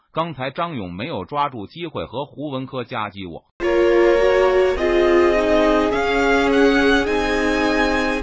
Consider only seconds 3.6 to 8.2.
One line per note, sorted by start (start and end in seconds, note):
3.60 4.75 A#3
3.60 4.18 F4
3.60 4.77 A#4
3.60 4.77 C#5
4.18 4.75 F#4
4.75 5.90 C4
4.75 5.35 F4
4.75 8.22 G#4
4.75 5.91 D#5
5.35 5.91 D#4
5.91 7.05 C#4
5.91 7.07 C#4
5.91 6.49 F5
6.52 7.06 F#5
7.05 8.22 C4
7.05 8.20 D#4
7.05 8.21 G#5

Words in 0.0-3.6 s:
刚才张勇没有抓住机会和胡文科夹击，我